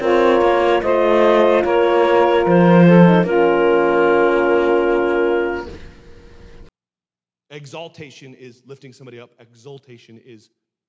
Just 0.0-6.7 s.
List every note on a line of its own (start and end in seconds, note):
0.00 0.41 C4
0.00 0.82 F4
0.00 0.81 A#4
0.00 0.82 C#5
0.41 0.81 A#3
0.82 1.64 A3
0.82 3.04 F4
0.82 1.63 C5
0.82 1.63 D#5
1.63 2.45 A#3
1.63 2.85 A#4
1.63 2.44 C#5
2.46 3.23 F3
2.46 3.26 C5
2.86 3.24 A4
3.04 3.24 D#4
3.23 5.66 A#3
3.23 5.67 C#4
3.23 5.67 F4
3.23 5.69 A#4